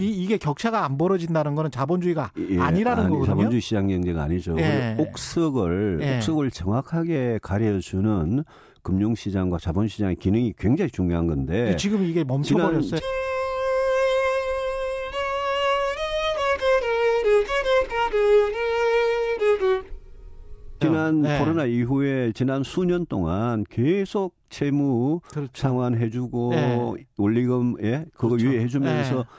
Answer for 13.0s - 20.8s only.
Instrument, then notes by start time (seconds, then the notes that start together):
violin
13.00 C5
15.12 C#5
15.96 D#5
16.37 C#5
16.60 C5
16.81 A#4
17.23 G#4
17.47 C#5
17.63 C5
17.89 A#4
18.11 G#4
18.53 A#4
19.38 G#4
19.60 F#4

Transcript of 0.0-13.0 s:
그래- 이, 이게 격차가 안 벌어진다는 거는 자본주의가 예, 아니라는 아니, 거거든요. 자본주의 시장 경제가 아니죠. 예. 옥석을 예. 옥석을 정확하게 가려주는 금융시장과 자본시장의 기능이 굉장히 중요한 건데 지금 이게 지난 멈춰버렸어요.